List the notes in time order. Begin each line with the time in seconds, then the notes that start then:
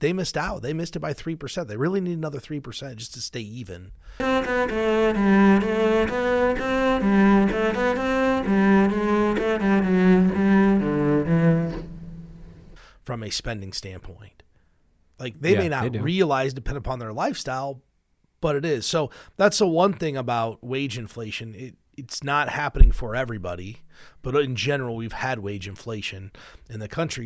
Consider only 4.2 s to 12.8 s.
4.20 C4
4.45 B3
4.69 A3
5.15 G3
5.61 A3
6.08 B3
6.59 C4
7.01 G3
7.52 A3
7.74 B3
7.96 C4
8.46 G3
8.90 G#3
9.38 A3
9.60 G3
9.82 F#3
10.34 G3
10.80 D3
11.25 E3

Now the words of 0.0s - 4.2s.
They missed out. They missed it by three percent. They really need another three percent just to stay even